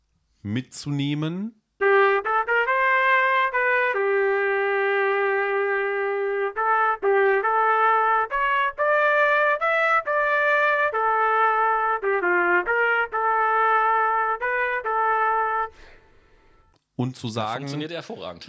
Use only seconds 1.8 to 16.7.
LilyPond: \new Staff \with { instrumentName = "trumpet" } { \time 4/4 \tempo 4 = 138 g'4 a'8 ais'8 c''2 | b'4 g'2.~ | g'2. a'4 | g'4 a'2 cis''4 |
d''2 e''4 d''4~ | d''4 a'2~ a'8 g'8 | f'4 ais'4 a'2~ | a'4 b'4 a'2 | }